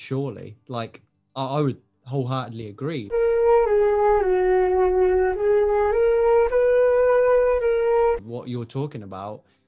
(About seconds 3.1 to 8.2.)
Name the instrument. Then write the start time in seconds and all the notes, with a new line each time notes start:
flute
3.10 A#4
3.66 G#4
4.21 F#4
5.35 G#4
5.91 A#4
6.50 B4
7.60 A#4